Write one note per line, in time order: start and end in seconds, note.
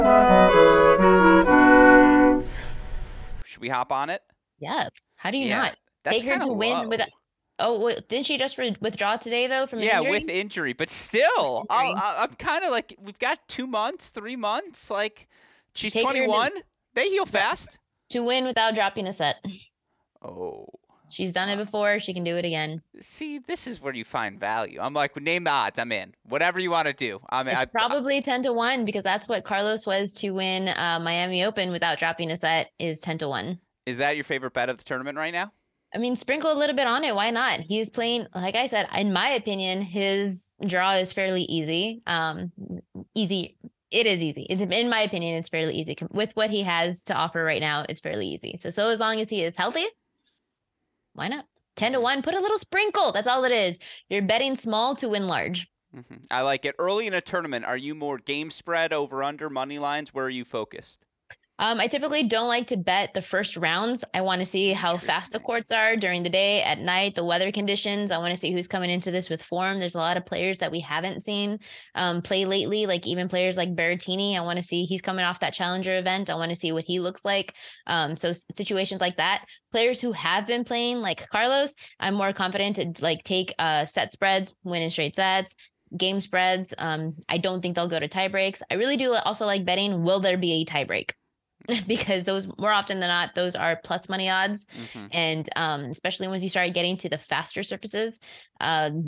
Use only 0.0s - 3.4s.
0.00 0.26 G#3
0.00 0.49 B3
0.00 0.98 B4
0.00 0.24 E5
0.26 0.51 F#3
0.26 0.48 D#5
0.48 0.97 E3
0.48 0.96 G#4
0.48 1.43 C#5
0.97 1.44 F#3
0.97 1.19 F#4
0.97 1.45 A#4
1.19 1.43 E4
1.43 2.42 B2
1.43 2.41 D4
1.43 2.40 F#4
1.43 2.38 B4